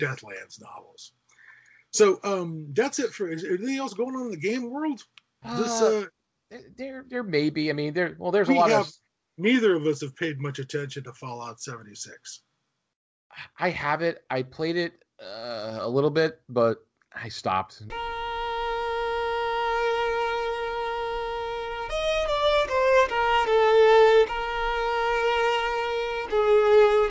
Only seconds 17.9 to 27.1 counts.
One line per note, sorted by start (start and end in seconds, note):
17.90 21.89 A#4
21.89 22.27 D#5
22.27 22.67 D5
22.68 23.08 C5
23.09 23.46 A#4
23.46 24.26 A4
24.27 26.27 A#4
26.30 27.10 G#4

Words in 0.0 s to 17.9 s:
Deathlands novels. So um that's it for is there anything else going on in the game world? This Uh, uh there there may be. I mean, there well, there's a lot have- of. neither of us have paid much attention to Fallout 76. I have it. I played it uh, a little bit, but I stopped